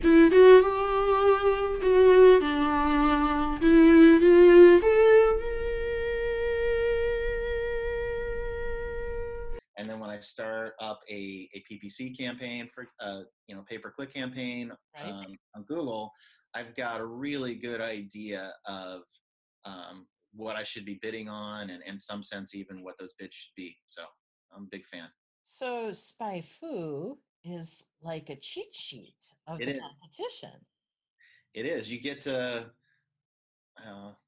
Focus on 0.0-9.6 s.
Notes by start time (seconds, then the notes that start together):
0.03 E4
0.31 F#4
0.61 G4
1.81 F#4
2.41 D4
3.61 E4
4.20 F4
4.82 A4
5.39 A#4